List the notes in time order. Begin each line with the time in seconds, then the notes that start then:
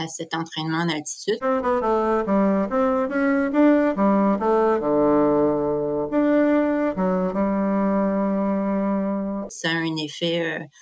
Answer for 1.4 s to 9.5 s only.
1.41 C4
1.62 B3
1.81 A3
2.25 G3
2.69 C4
3.08 C#4
3.52 D4
3.96 G3
4.39 A3
4.80 D3
6.10 D4
6.95 F#3
7.33 G3